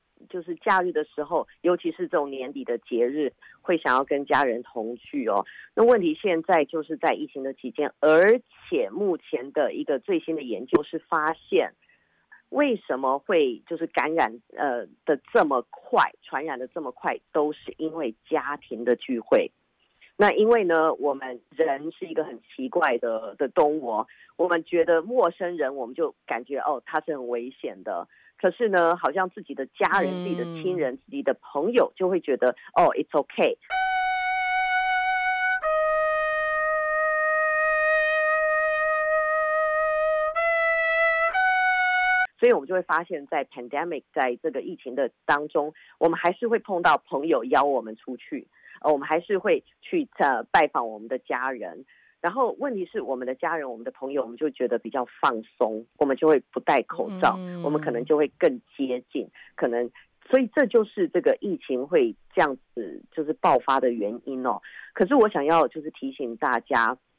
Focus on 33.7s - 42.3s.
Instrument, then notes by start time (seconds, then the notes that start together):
trumpet
33.70 F#5
35.62 D#5
40.35 E5
41.33 F#5